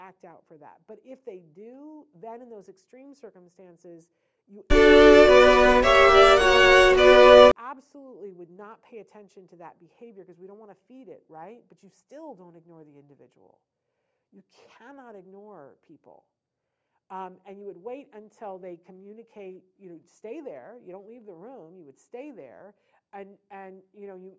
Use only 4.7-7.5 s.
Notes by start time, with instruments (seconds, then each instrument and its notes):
4.70 cello D4, viola F#4, violin A4 D5
5.28 cello B3, violin B4
5.82 cello A#3, viola G4, violin C#5 E5
6.14 violin D5
6.36 viola F#4, violin C#5 F#5
6.95 cello B3, violin B4 D5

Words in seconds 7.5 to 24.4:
absolutely would not pay attention to that behavior because we don't want to feed it, right? But you still don't ignore the individual. You cannot ignore people. Um, and you would wait until they communicate, you know, stay there. You don't leave the room, you would stay there. And, and you know, you,